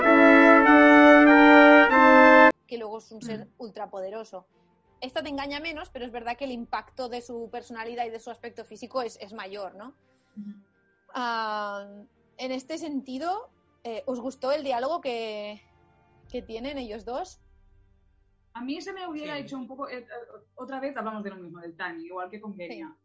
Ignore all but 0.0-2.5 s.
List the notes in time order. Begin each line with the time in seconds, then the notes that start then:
0.00 C#4 E4 A4 E5
0.62 D4 F#5
1.26 A#4 G5
1.89 C4 D#4 C5 A5